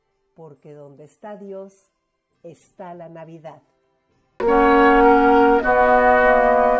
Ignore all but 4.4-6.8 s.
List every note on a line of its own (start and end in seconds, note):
4.40 5.60 A#3
4.40 5.59 F#5
4.47 5.61 C#4
4.47 5.03 C#5
5.03 5.62 A#4
5.59 6.21 B3
5.59 6.80 B3
5.59 6.80 F#4
5.59 6.79 D#5
6.22 6.80 A#3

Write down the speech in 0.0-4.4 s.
porque donde está Dios está la Navidad.